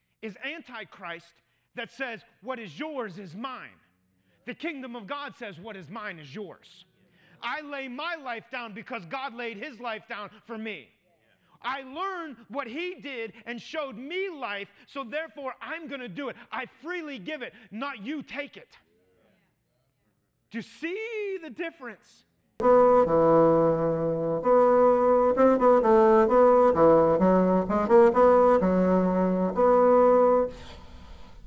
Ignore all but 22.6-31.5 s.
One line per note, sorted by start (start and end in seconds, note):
22.60 23.05 B3
23.05 24.42 E3
24.42 25.34 B3
25.35 25.58 C4
25.58 25.81 B3
25.82 26.27 A3
26.27 26.73 B3
26.73 27.18 E3
27.18 27.65 F#3
27.69 27.88 G#3
27.88 28.11 A#3
28.13 28.59 B3
28.60 29.53 F#3
29.54 30.47 B3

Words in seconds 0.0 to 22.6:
is Antichrist that says, What is yours is mine. The kingdom of God says, What is mine is yours. I lay my life down because God laid his life down for me. I learned what he did and showed me life, so therefore I'm going to do it. I freely give it, not you take it. Do you see the difference?